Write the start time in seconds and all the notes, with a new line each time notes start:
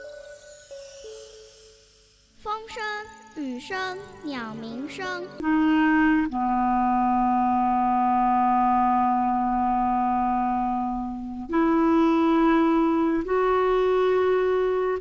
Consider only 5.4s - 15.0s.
5.40 D#4
6.29 B3
11.49 E4
13.24 F#4